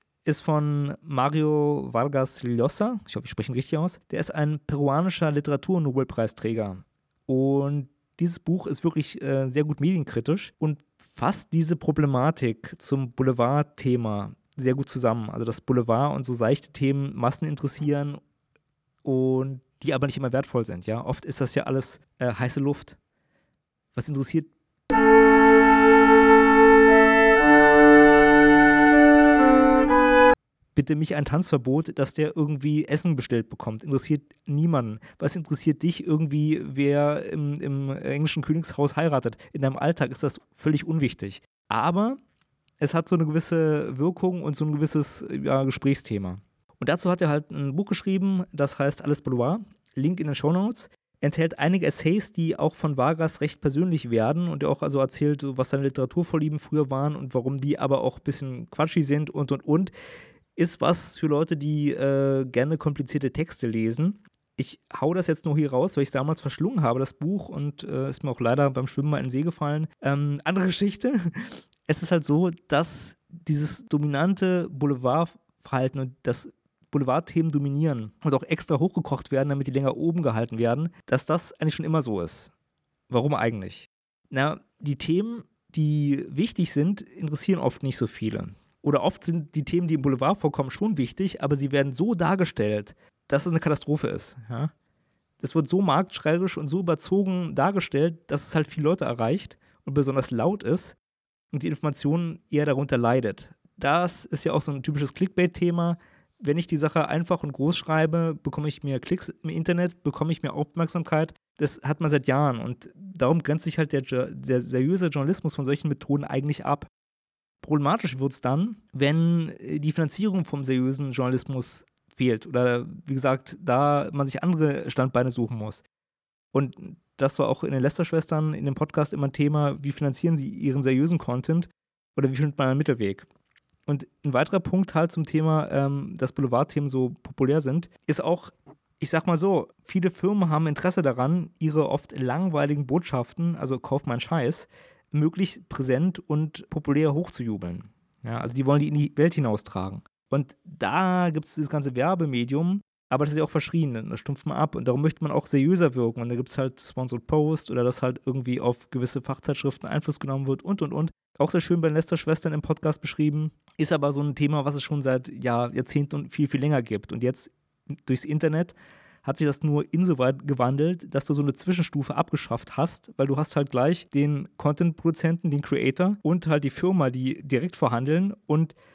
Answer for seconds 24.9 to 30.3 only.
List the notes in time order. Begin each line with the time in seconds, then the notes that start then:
24.90 A3 C#4 A4
26.88 E5
27.35 D3 F#5
27.42 D4
28.90 D4
29.37 C4
29.87 B3 B4 G#5